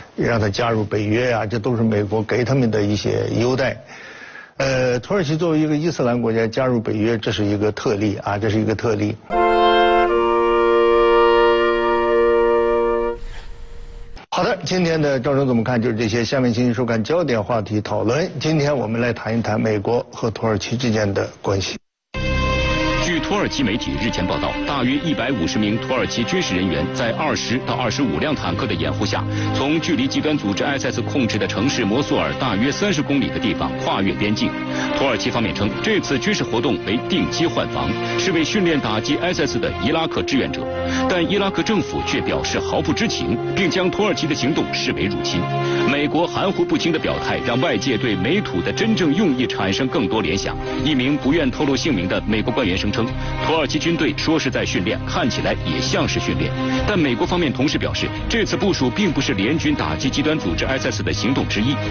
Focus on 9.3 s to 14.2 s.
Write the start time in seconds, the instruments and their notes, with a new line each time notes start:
9.30 bassoon A3, clarinet F4, oboe C5, flute F5
10.07 bassoon A#3, oboe A#4, flute D5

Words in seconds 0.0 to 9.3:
让他加入北约呀，这都是美国给他们的一些优待。呃，土耳其作为一个伊斯兰国家加入北约，这是一个特例啊，这是一个特例。